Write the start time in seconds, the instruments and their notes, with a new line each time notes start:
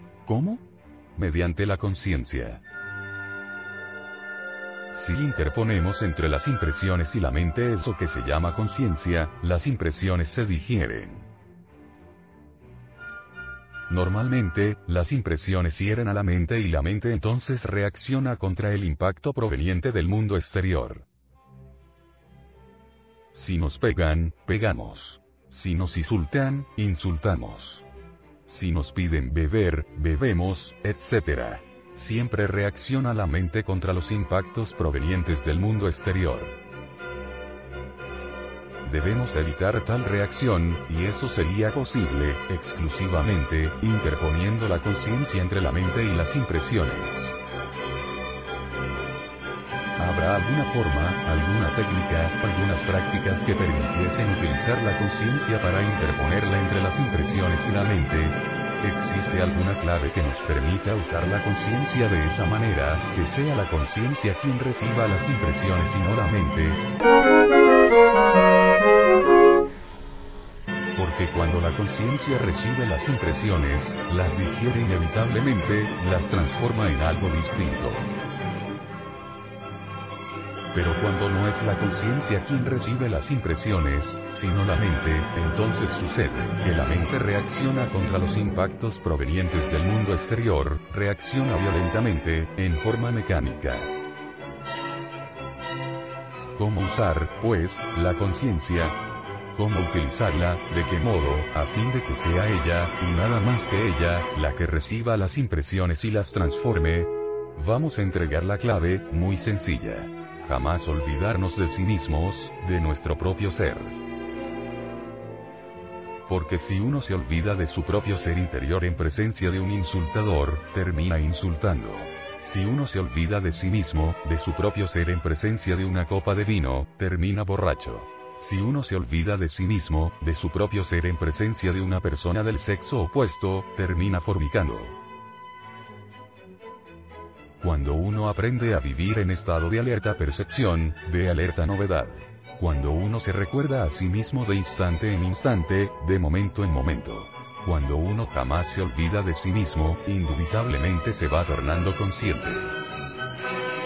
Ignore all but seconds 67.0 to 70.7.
67.00 bassoon A#3, saxophone C#4, violin A#4, trumpet F#5
67.21 bassoon C4, saxophone D#4, violin G#4
67.48 bassoon C#4, saxophone F4, trumpet F5
67.65 bassoon C4, trumpet D#5
67.89 bassoon A#3, saxophone A#4, violin C#5, trumpet F5
68.13 bassoon G#3, trumpet F#5
68.32 bassoon F#3, trumpet D#5
68.79 bassoon G#3, saxophone G#4, violin C5
69.03 saxophone F#4
69.19 bassoon C#3, saxophone F4, violin G#4, trumpet C#5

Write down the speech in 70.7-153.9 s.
Porque cuando la conciencia recibe las impresiones, las digiere inevitablemente, las transforma en algo distinto. Pero cuando no es la conciencia quien recibe las impresiones, sino la mente, entonces sucede que la mente reacciona contra los impactos provenientes del mundo exterior, reacciona violentamente, en forma mecánica. ¿Cómo usar, pues, la conciencia? ¿Cómo utilizarla? ¿De qué modo? A fin de que sea ella, y nada más que ella, la que reciba las impresiones y las transforme. Vamos a entregar la clave, muy sencilla jamás olvidarnos de sí mismos, de nuestro propio ser. Porque si uno se olvida de su propio ser interior en presencia de un insultador, termina insultando. Si uno se olvida de sí mismo, de su propio ser en presencia de una copa de vino, termina borracho. Si uno se olvida de sí mismo, de su propio ser en presencia de una persona del sexo opuesto, termina fornicando. Cuando uno aprende a vivir en estado de alerta percepción, de alerta novedad. Cuando uno se recuerda a sí mismo de instante en instante, de momento en momento. Cuando uno jamás se olvida de sí mismo, indubitablemente se va tornando consciente.